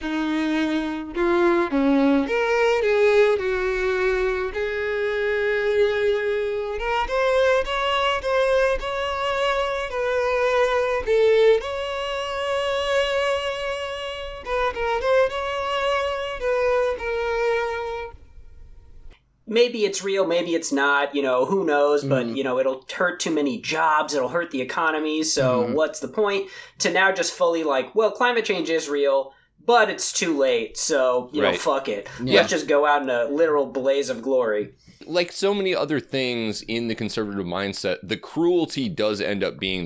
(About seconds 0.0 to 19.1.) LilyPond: \new Staff \with { instrumentName = "violin" } { \time 4/4 \tempo 4 = 106 dis'2 f'4 cis'4 | ais'4 gis'4 fis'2 | gis'1 | ais'8 c''4 cis''4 c''4 cis''8~ |
cis''4. b'2 a'8~ | a'8 cis''2.~ cis''8~ | cis''4. b'8 ais'8 c''8 cis''4~ | cis''4 b'4 ais'2 | }